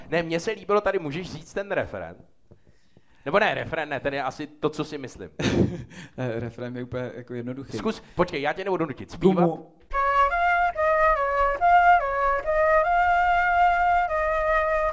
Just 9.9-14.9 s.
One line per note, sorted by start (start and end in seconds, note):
9.92 10.29 C#5
10.29 10.71 F5
10.75 11.15 D#5
11.15 11.57 C#5
11.60 11.99 F5
11.99 12.41 C#5
12.44 12.83 D#5
12.83 14.07 F5
14.07 14.91 D#5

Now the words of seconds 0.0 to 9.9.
Ne, mně se líbilo, tady můžeš říct ten referen. Nebo ne, referen ne, ten je asi to, co si myslím. Refrén je úplně jako jednoduchý. Zkus, počkej, já tě nebudu nutit zpívat. Gumu,